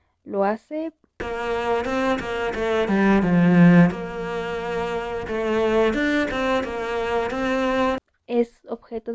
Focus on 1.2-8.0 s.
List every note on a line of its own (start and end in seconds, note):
1.20 1.84 A#3
1.84 2.19 C4
2.19 2.53 A#3
2.54 2.88 A3
2.88 3.22 G3
3.22 3.90 F3
3.90 5.26 A#3
5.27 5.93 A3
5.93 6.27 D4
6.30 6.63 C4
6.63 7.30 A#3
7.30 7.98 C4